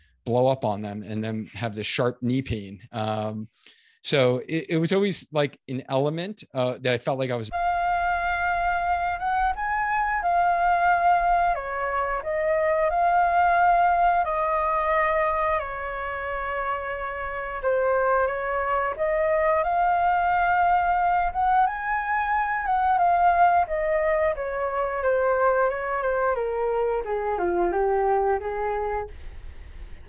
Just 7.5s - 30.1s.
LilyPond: \new Staff \with { instrumentName = "flute" } { \time 4/4 \tempo 4 = 89 f''2~ f''8 fis''8 gis''4 | f''2 cis''4 dis''4 | f''2 dis''2 | cis''2. c''4 |
cis''4 dis''4 f''2~ | f''8 fis''8 gis''4. fis''8 f''4 | dis''4 cis''4 c''4 cis''8 c''8 | ais'4 gis'8 f'8 g'4 gis'4 | }